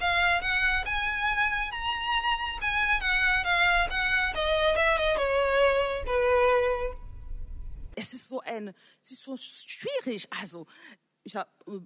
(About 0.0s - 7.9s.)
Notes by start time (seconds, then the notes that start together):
0.00 F5
0.41 F#5
0.85 G#5
1.71 A#5
2.61 G#5
3.00 F#5
3.44 F5
3.90 F#5
4.34 D#5
4.76 E5
4.97 D#5
5.16 C#5
6.06 B4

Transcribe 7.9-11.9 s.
Es ist so eine, es ist so schwierig. Also ich habe